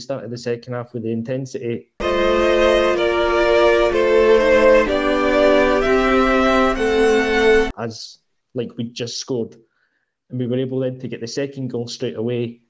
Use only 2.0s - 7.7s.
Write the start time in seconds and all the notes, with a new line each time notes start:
2.00 A3 F4 C5 D#5
2.94 A#3 A#4 D5
3.90 A3 A4 C5
4.38 D#4 C5
4.86 B3 D4 G4 D5
5.81 C4 E5
6.75 A3 A4 F#5